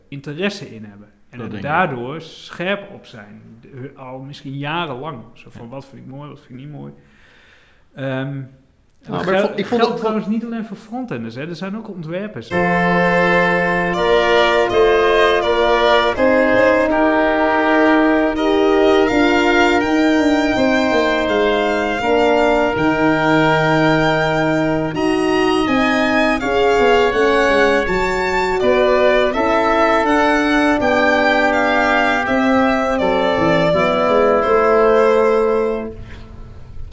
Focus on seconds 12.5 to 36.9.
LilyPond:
<<
  \new Staff \with { instrumentName = "violin" } { \time 4/4 \tempo 4 = 82 c''2 d''4 dis''4 | d''4 c''4 ais'2 | dis''4 f''4 g''2 | f''2 g''2~ |
g''4 ais''4 gis''4 f''4 | fis''4 a''4 d''4 e''4 | fis''4 g''4 f''4 e''4 | d''2 c''2 | }
  \new Staff \with { instrumentName = "oboe" } { \time 4/4 a'2 ais'4 c''4 | ais'4 gis'4 g'2 | ais'2. c''4~ | c''4 ais'2.~ |
ais'4 dis''2 cis''4~ | cis''2 b'4 a'4~ | a'4 g'2. | a'4 e'2. | }
  \new Staff \with { instrumentName = "horn" } { \time 4/4 f'1~ | f'4 dis'2. | g'4 f'4 dis'2~ | dis'4 d'4 dis'2~ |
dis'4 fis'4 dis'4 gis'4 | cis'4 fis'2 e'4 | d'2. c'4~ | c'4 b4 a2 | }
  \new Staff \with { instrumentName = "tuba" } { \time 4/4 f2 ais4 a4 | ais4 c'8 cis'8 dis'2~ | dis'4 d'4 dis'8 d'8 c'8 ais8 | gis4 ais4 dis2~ |
dis4 dis'4 c'4 cis'8 b8 | a8 gis8 fis4 b4 cis'4 | d'4 b2 c'4 | fis8 e8 fis8 gis8 a2 | }
>>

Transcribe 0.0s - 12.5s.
interesse in hebben. En Dat er ik. daardoor scherp op zijn. Al misschien jarenlang. Zo van wat vind ik mooi, wat vind ik niet mooi. En maar ik vond- ik vond geldt trouwens niet alleen voor frontenders. Hè. Er zijn ook ontwerpers.